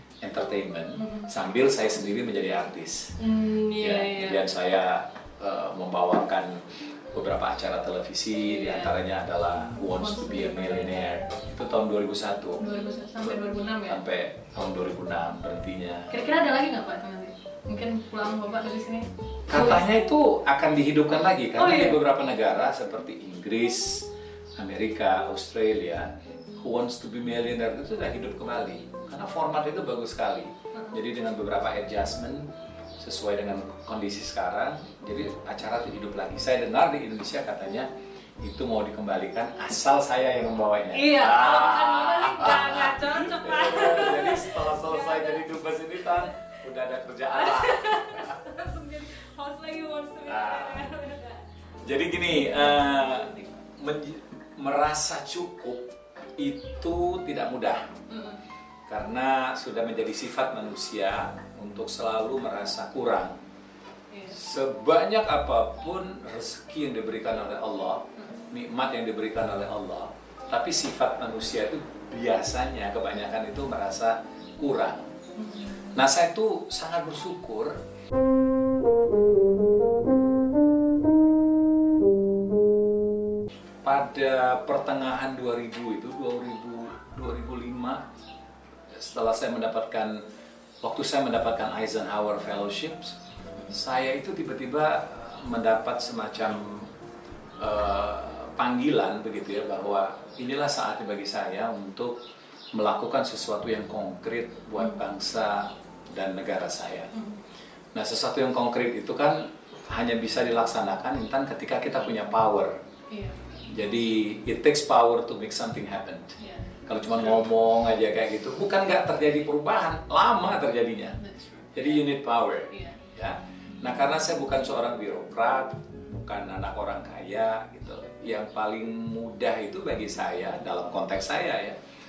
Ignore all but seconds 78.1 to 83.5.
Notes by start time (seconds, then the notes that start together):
78.11 C4
78.83 A#3
79.10 G#3
79.33 G3
79.57 G#3
79.79 A#3
80.05 C4
80.52 D4
81.03 D#4
82.00 G3
82.49 G#3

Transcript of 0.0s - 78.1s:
entertainment sambil saya sendiri menjadi artis Hmm, iya, Ya, iya. kemudian saya eh, membawakan beberapa acara televisi Iya. di antaranya adalah Who Wants to Be a Millionaire itu tahun 2001 2001 sampai 2006 ya. sampai tahun 2006 berhentinya Kira-kira ada lagi nggak Pak nanti? Mungkin pulang Bapak dari sini. Katanya itu akan dihidupkan lagi karena Oh, iya. di beberapa negara seperti Inggris, Amerika, Australia, Who Wants to Be Millionaire itu sudah hidup kembali karena format itu bagus sekali. Jadi dengan beberapa adjustment sesuai dengan kondisi sekarang, jadi acara itu hidup lagi. Saya dengar di Indonesia katanya itu mau dikembalikan asal saya yang membawanya. Iya, Ah. kalau bukan sih nggak cocok. Iya, jadi setelah selesai jadi dubes ini kan udah ada kerjaan lah. Langsung jadi host lagi host lagi. Ah. Jadi gini, men- merasa cukup itu tidak mudah Mm. karena sudah menjadi sifat manusia untuk selalu merasa kurang. Iya. Sebanyak apa pun rezeki yang diberikan oleh Allah, nikmat yang diberikan oleh Allah, tapi sifat manusia itu biasanya kebanyakan itu merasa kurang. Nah, saya itu sangat bersyukur